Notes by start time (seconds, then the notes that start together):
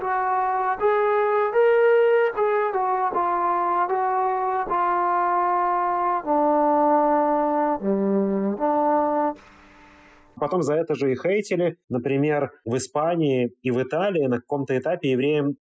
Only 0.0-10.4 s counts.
0.00 F#4
0.79 G#4
1.53 A#4
2.36 G#4
2.73 F#4
3.13 F4
3.89 F#4
4.69 F4
6.24 D4
7.80 G3
8.57 D4